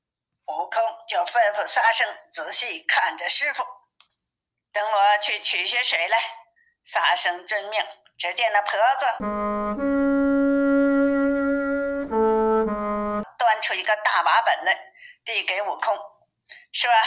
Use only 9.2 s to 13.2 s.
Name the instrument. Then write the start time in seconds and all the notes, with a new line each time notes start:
bassoon
9.20 G#3
9.76 C#4
12.10 A3
12.65 G#3